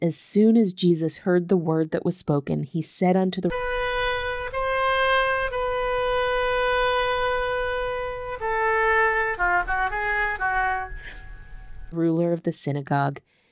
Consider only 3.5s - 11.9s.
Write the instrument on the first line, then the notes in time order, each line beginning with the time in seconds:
oboe
3.50 B4
4.52 C5
5.51 B4
8.40 A4
9.37 F4
9.67 F#4
9.90 G#4
10.39 F#4